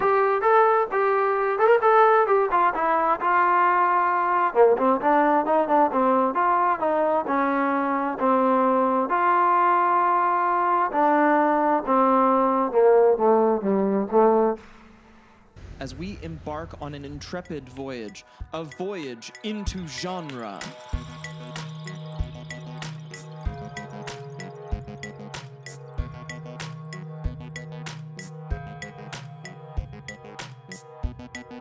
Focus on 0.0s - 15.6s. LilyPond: \new Staff \with { instrumentName = "trombone" } { \time 4/4 \tempo 4 = 132 g'4 a'4 g'4. a'16 ais'16 | a'4 g'8 f'8 e'4 f'4~ | f'2 ais8 c'8 d'4 | dis'8 d'8 c'4 f'4 dis'4 |
cis'2 c'2 | f'1 | d'2 c'2 | ais4 a4 g4 a4 | }